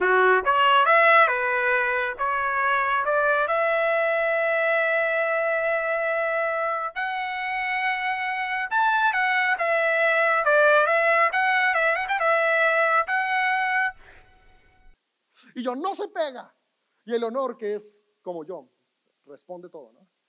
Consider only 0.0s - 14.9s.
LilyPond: \new Staff \with { instrumentName = "trumpet" } { \time 4/4 \tempo 4 = 138 fis'4 cis''4 e''4 b'4~ | b'4 cis''2 d''4 | e''1~ | e''1 |
fis''1 | a''4 fis''4 e''2 | d''4 e''4 fis''4 e''8 fis''16 g''16 | e''2 fis''2 | }